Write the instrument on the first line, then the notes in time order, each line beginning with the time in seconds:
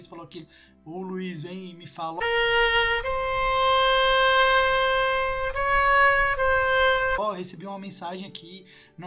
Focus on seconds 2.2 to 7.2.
oboe
2.20 A#4
3.03 C5
5.53 C#5
6.37 C5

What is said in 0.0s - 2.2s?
isso, falou aquilo. Ou o Luiz vem e me fala,